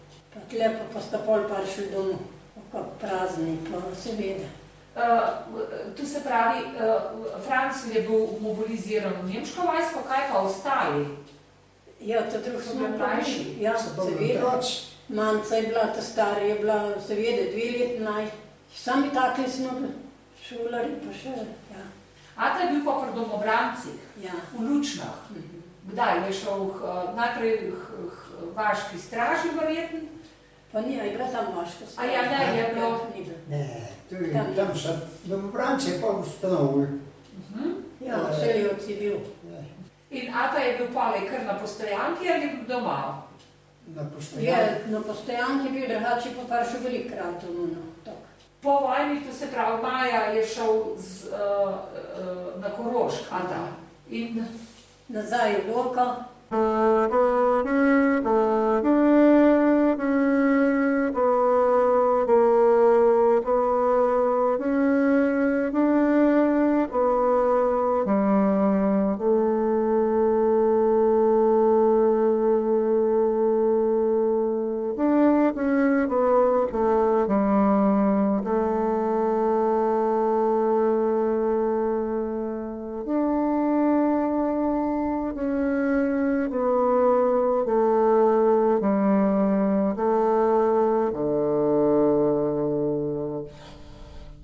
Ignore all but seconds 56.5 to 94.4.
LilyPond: \new Staff \with { instrumentName = "bassoon" } { \time 4/4 \tempo 4 = 52 a8 b8 cis'8 a8 d'4 cis'4 | b4 ais4 b4 cis'4 | d'4 b4 g4 a4~ | a1 |
d'8 cis'8 b8 a8 g4 a4~ | a2. d'4~ | d'4 cis'4 b4 a4 | g4 a4 d2 | }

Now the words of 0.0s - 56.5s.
pa tle pa, pa sta pol prišli domov, kako prazni, pa se vede. Uh, tu se pravi, uh, Franc je bil mobiliziran v nemško vojsko, kaj pa ostali? Ja, to drug So smo mlajši? Ja, So pa seveda. Manca je bila, ta stara je bila, seveda, dve leti mlaj. Sami takli smo šolari pa še, ja. Ata je bil pa pri domobrancih, ja. v Lučnah. Kdaj je šel, uh, najprej h, h, vaški straži, verjeten. Pa ni, je bila tam vaška A ja, ne, je bilo. Ni bilo. Ne, to je, Tam. tam so domobranci pa ustanovili. Ja, Šeljovci je bil. In Ata je bil pale kar na postojanki ali doma? Na postojanju. Je, na postojanki bil drugače pa prišel velikrat v Nuno. tako. Po vojni, to se pravi, Maja je šel z, uh, uh, na Korošk, Ata. In Nazaj v Loko